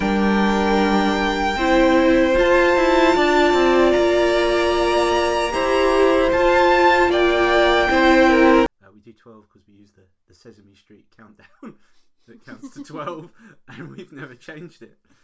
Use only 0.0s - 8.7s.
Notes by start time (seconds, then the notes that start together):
0.00 G3 D4 A#4 G5
1.56 C4 E4 C5
2.34 F4 A5
2.76 E4
3.15 D4 D5
3.53 C4
3.91 A#3 A#5
5.50 E4 G4 C5
6.31 F4 A5
7.09 A#3 D5 G5
7.89 C4 E4 C5
8.29 A#4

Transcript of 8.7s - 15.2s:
Uh, we do twelve because we use the, the Sesame Street countdown that counts to twelve, and we've never changed it.